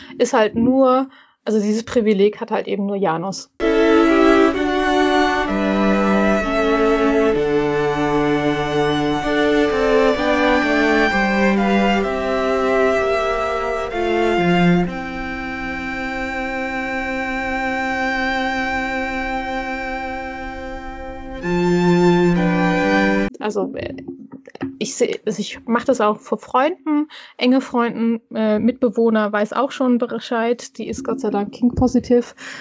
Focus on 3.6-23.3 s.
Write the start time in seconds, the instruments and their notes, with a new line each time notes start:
3.60 cello C#4, viola E4, violin A4 E5
4.08 violin G4
4.54 viola D4, cello D4, violin F#4 F#5
5.47 cello G3, violin B4 E5
6.39 cello A3, viola C#4, violin A4
7.33 cello D3, viola D4, violin F#5
9.22 cello D4, viola A4, violin D5
9.71 cello C4
10.15 cello B3, viola D4, violin G5
10.63 cello A3
11.10 cello G3, viola G4, violin C5
11.56 violin B4 F5
12.03 cello C4, violin C5 E5
12.98 cello A#3
13.89 cello A3, viola F4, violin F5
14.37 cello F3
14.85 cello C4, viola E4, violin G5
21.41 cello F3, viola F4, violin A5
22.34 viola D4, violin B4 G5
22.82 cello G3